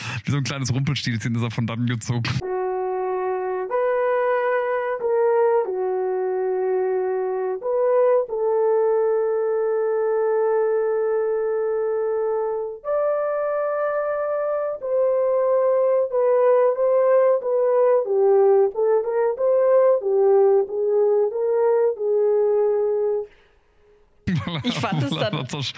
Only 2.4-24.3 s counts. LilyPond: \new Staff \with { instrumentName = "horn" } { \time 4/4 \tempo 4 = 92 fis'2 b'2 | ais'4 fis'2. | b'4 a'2.~ | a'1 |
d''2. c''4~ | c''4 b'4 c''4 b'4 | g'4 a'8 ais'8 c''4 g'4 | gis'4 ais'4 gis'2 | }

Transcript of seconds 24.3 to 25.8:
weil er, Ich fand es weil er dann auch-